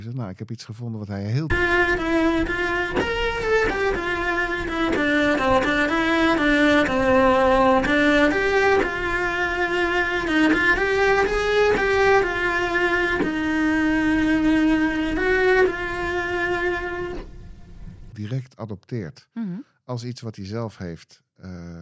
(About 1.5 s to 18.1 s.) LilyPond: \new Staff \with { instrumentName = "cello" } { \time 4/4 \tempo 4 = 123 f'4 e'4 f'4 ais'4 | a'8 g'8 f'4. e'8 d'4 | c'8 d'8 e'4 d'4 c'4~ | c'4 d'4 g'4 f'4~ |
f'2 dis'8 f'8 g'4 | gis'4 g'4 f'2 | dis'1 | fis'4 f'2. | }